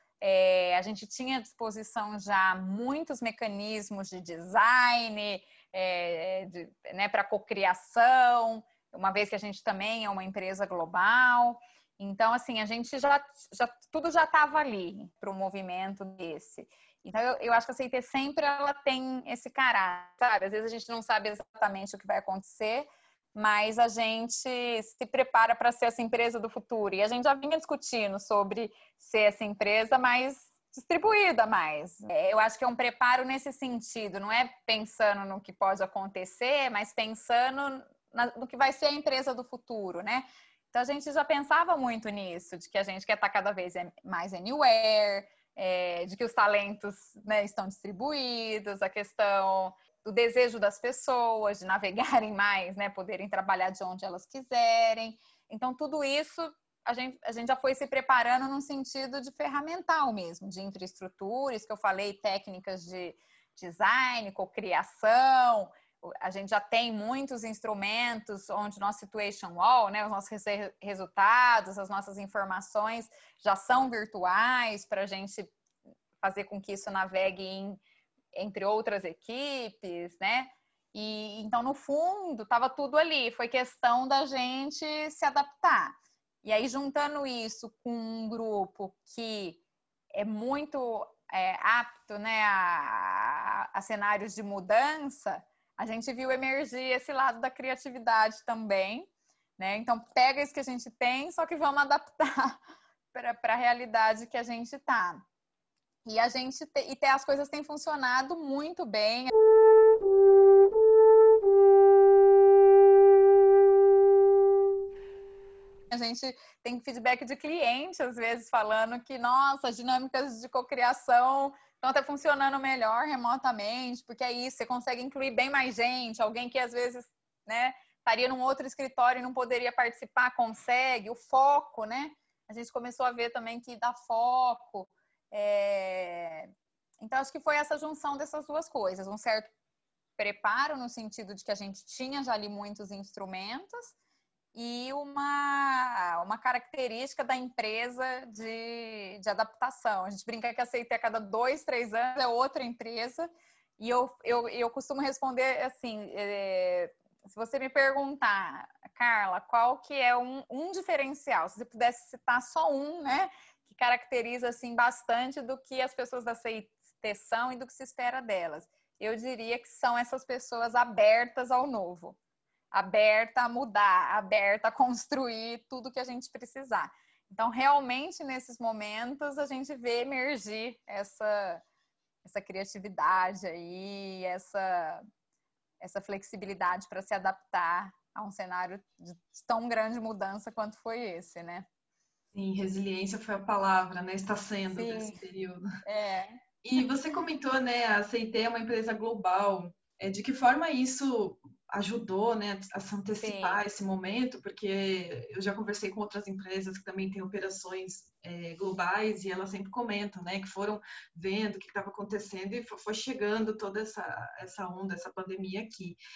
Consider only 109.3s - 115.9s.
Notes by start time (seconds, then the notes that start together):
109.30 A4
110.01 G4
110.72 A4
111.42 G4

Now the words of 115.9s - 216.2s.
A gente tem feedback de cliente, às vezes, falando que, nossa, as dinâmicas de cocriação então tá funcionando melhor remotamente, porque é isso, você consegue incluir bem mais gente, alguém que às vezes, né, estaria num outro escritório e não poderia participar, consegue, o foco, né? A gente começou a ver também que dá foco. É... Então, acho que foi essa junção dessas duas coisas, um certo preparo no sentido de que a gente tinha já ali muitos instrumentos, e uma, uma característica da empresa de, de adaptação. A gente brinca que a CIT a cada dois, três anos é outra empresa, e eu, eu, eu costumo responder assim, é, se você me perguntar, Carla, qual que é um, um diferencial, se você pudesse citar só um, né, que caracteriza assim bastante do que as pessoas da CIT são e do que se espera delas, eu diria que são essas pessoas abertas ao novo aberta a mudar, aberta a construir tudo que a gente precisar. Então, realmente, nesses momentos, a gente vê emergir essa, essa criatividade aí, essa, essa flexibilidade para se adaptar a um cenário de tão grande mudança quanto foi esse, né? Sim, resiliência foi a palavra, né? Está sendo Sim. nesse período. É. E você comentou, né? A CIT é uma empresa global. É, de que forma isso ajudou né, a se antecipar Sim. esse momento, porque eu já conversei com outras empresas que também têm operações é, globais e elas sempre comentam né, que foram vendo o que estava acontecendo e foi chegando toda essa, essa onda, essa pandemia aqui.